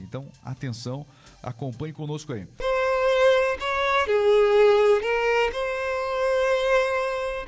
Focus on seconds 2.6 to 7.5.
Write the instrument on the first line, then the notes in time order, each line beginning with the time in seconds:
violin
2.60 C5
3.60 C#5
4.06 G#4
5.01 A#4
5.52 C5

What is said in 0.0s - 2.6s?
Então, atenção, acompanhe conosco aí.